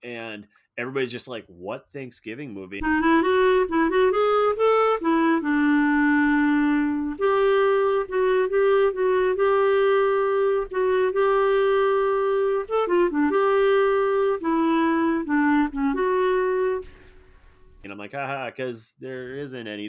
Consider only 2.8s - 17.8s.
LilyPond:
\new Staff \with { instrumentName = "clarinet" } { \time 4/4 \tempo 4 = 137 dis'8 e'8 fis'4 e'8 fis'8 gis'4 | a'4 e'4 d'2~ | d'2 g'2 | fis'4 g'4 fis'4 g'4~ |
g'2 fis'4 g'4~ | g'2~ g'8 a'8 f'8 d'8 | g'2~ g'8 e'4.~ | e'8 d'4 cis'8 fis'2 | }